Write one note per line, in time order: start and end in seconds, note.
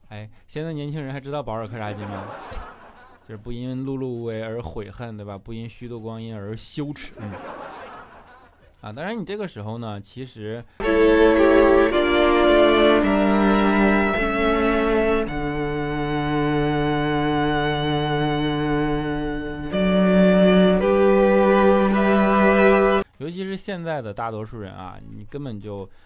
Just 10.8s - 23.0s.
10.80 11.92 A3
10.80 11.92 E4
10.80 11.36 A4
10.80 11.92 C#5
11.37 11.91 G4
11.91 12.47 A#3
11.91 14.14 D4
11.91 13.02 F4
11.91 13.02 D5
12.47 13.02 A3
13.02 14.13 G3
13.02 14.15 A#4
13.02 15.24 E5
14.15 15.26 A3
14.15 15.27 C#4
14.15 20.81 A4
15.26 19.71 D3
15.26 21.92 D4
15.26 19.72 F#5
19.71 20.81 F#3
19.71 20.79 D5
20.79 23.02 G3
20.79 21.90 G4
20.79 21.90 B4
21.90 23.02 G4
21.90 23.02 B4
21.90 23.02 E5